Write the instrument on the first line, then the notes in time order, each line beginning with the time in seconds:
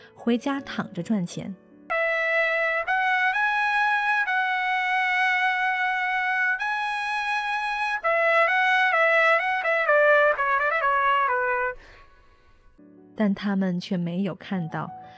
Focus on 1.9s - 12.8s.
trumpet
1.90 E5
2.87 F#5
3.33 G#5
4.26 F#5
6.58 G#5
8.03 E5
8.47 F#5
8.92 E5
9.39 F#5
9.63 E5
9.86 D5
10.37 C#5
10.59 D5
10.70 E5
10.81 C#5
11.28 B4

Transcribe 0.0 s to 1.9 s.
回家躺着赚钱。